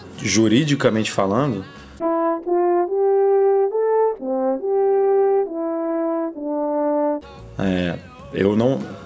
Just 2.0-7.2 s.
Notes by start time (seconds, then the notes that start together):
2.00 E4
2.46 F4
2.87 G4
3.70 A4
4.19 C4
4.59 G4
5.46 E4
6.35 D4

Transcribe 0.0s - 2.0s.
juridicamente falando,